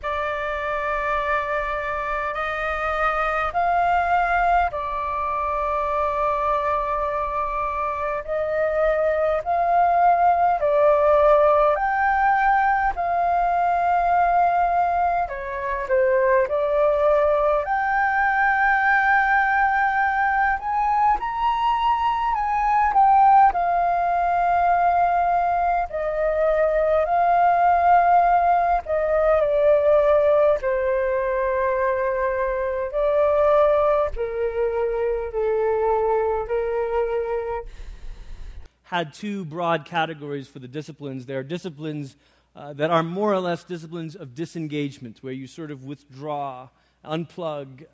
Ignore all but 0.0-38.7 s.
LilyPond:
\new Staff \with { instrumentName = "flute" } { \time 4/4 \tempo 4 = 51 d''2 dis''4 f''4 | d''2. dis''4 | f''4 d''4 g''4 f''4~ | f''4 cis''8 c''8 d''4 g''4~ |
g''4. gis''8 ais''4 gis''8 g''8 | f''2 dis''4 f''4~ | f''8 dis''8 d''4 c''2 | d''4 ais'4 a'4 ais'4 | }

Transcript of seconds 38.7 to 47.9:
had two broad categories for the disciplines. There are disciplines uh, that are more or less disciplines of disengagement, where you sort of withdraw unplug.